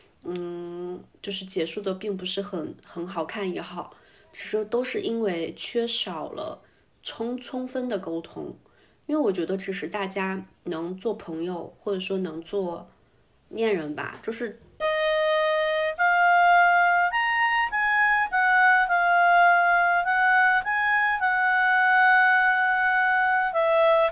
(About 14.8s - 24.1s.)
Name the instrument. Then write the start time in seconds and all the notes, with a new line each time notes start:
clarinet
14.80 D#5
15.97 F5
17.11 A#5
17.70 G#5
18.31 F#5
18.88 F5
20.04 F#5
20.63 G#5
21.19 F#5
23.52 E5